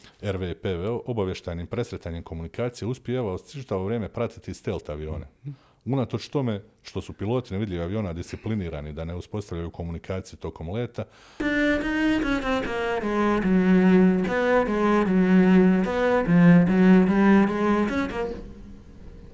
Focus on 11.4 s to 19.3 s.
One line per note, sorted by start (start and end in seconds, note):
11.40 11.81 D4
11.81 12.22 D#4
12.22 12.42 C#4
12.42 12.62 C4
12.65 13.01 A#3
13.01 13.42 G#3
13.43 14.24 F#3
14.27 14.66 B3
14.66 15.06 G#3
15.06 15.84 F#3
15.84 16.25 B3
16.26 16.67 F3
16.68 17.07 F#3
17.07 17.47 G3
17.47 17.88 G#3
17.89 18.09 C#4
18.10 18.30 A#3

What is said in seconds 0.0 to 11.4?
RV i PVO, obavještajnim presretanjem komunikacije uspijevao čitavo vrijeme pratiti stealth avione. Unatoč tome što su piloti nevidljivih aviona disciplinirani da ne uspostavljaju komunikaciju tokom leta,